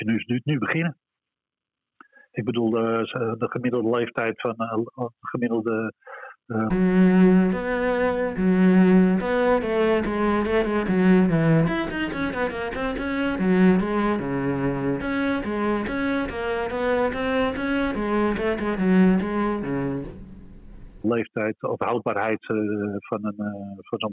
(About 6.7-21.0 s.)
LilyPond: \new Staff \with { instrumentName = "cello" } { \time 4/4 \tempo 4 = 144 fis2 b2 | fis2 b4 a4 | gis4 a8 gis8 fis4 e4 | e'8 dis'8 cis'8 b8 ais8 c'8 cis'4 |
fis4 gis4 cis2 | cis'4 gis4 cis'4 ais4 | b4 c'4 cis'4 gis4 | a8 gis8 fis4 gis4 cis4 | }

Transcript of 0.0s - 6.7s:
je nu, nu beginnen. Ik bedoel, de, de gemiddelde leeftijd van uh, gemiddelde uh,